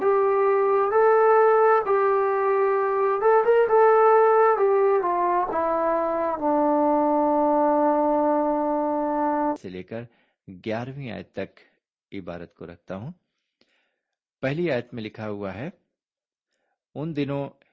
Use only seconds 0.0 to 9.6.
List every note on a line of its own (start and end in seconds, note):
0.00 0.91 G4
0.91 1.82 A4
1.85 3.21 G4
3.21 3.43 A4
3.44 3.67 A#4
3.68 4.57 A4
4.57 5.01 G4
5.01 5.47 F4
5.51 6.38 E4
6.38 9.56 D4